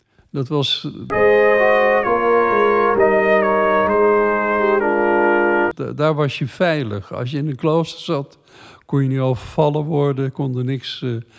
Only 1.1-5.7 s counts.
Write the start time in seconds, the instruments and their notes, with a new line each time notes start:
1.10 tuba G#3, trombone G#4, horn C5, trumpet D#5
1.58 trombone F#4
2.03 tuba A#3, trombone F4, horn A#4, trumpet C#5
2.50 tuba G#3
2.94 tuba G3, trombone D#4, trumpet D#5
3.42 trumpet C#5
3.85 tuba G#3, trumpet C5
3.92 horn G#4
4.59 horn G4
4.79 trombone D4, horn F4, trumpet A#4